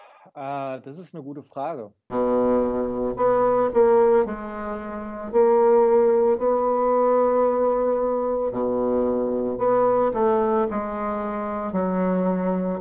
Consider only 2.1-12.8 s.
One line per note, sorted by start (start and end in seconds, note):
2.10 3.14 B2
3.16 3.69 B3
3.73 4.25 A#3
4.25 5.31 G#3
5.31 6.38 A#3
6.38 8.51 B3
8.51 9.58 B2
9.58 10.11 B3
10.13 10.67 A3
10.70 11.72 G#3
11.72 12.79 F#3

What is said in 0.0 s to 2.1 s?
äh, das ist eine gute Frage.